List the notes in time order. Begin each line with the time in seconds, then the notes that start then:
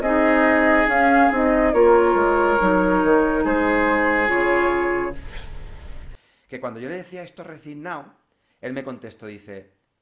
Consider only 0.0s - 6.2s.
0.00 C4 D#4 G#4 D#5
0.87 C#4 F5
1.31 C4 D#4 D#5
1.73 A#3 F4 A#4 C#5
2.14 G#3
2.59 F#3 D#4
3.03 D#3
3.44 G#3 G#4 C5
4.26 C#3 F4 C#5